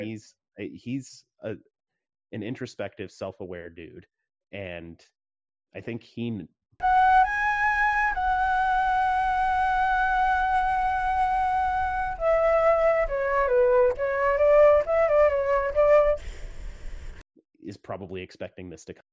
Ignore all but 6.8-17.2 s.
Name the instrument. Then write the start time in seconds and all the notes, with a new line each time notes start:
flute
6.80 F#5
7.23 G#5
8.14 F#5
12.18 E5
13.08 C#5
13.48 B4
13.96 C#5
14.38 D5
14.85 E5
15.08 D5
15.29 C#5
15.74 D5